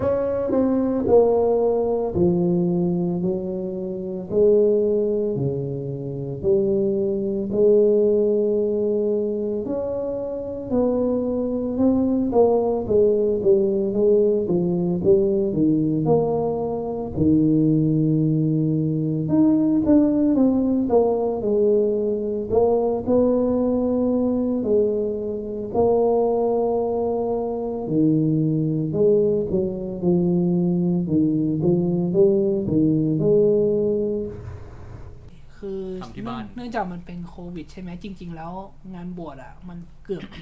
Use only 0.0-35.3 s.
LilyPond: \new Staff \with { instrumentName = "tuba" } { \time 4/4 \tempo 4 = 56 cis'8 c'8 ais4 f4 fis4 | gis4 cis4 g4 gis4~ | gis4 cis'4 b4 c'8 ais8 | gis8 g8 gis8 f8 g8 dis8 ais4 |
dis2 dis'8 d'8 c'8 ais8 | gis4 ais8 b4. gis4 | ais2 dis4 gis8 fis8 | f4 dis8 f8 g8 dis8 gis4 | }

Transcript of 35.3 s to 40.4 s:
คือทำที่บ้าน เนื่องจากมันเป็นโควิด ใช่ไหมจริง ๆ แล้วงานบวชอะ มันเกือบ